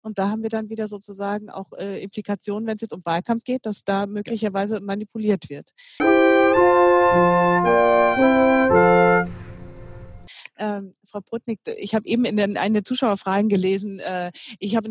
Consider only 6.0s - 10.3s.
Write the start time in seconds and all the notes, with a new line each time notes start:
6.00 E4 G4 C5 G5
6.53 F4 A5
7.11 F3
7.63 A#3 D5 G5
8.15 C4 E4 C5
8.69 F3 A4 F5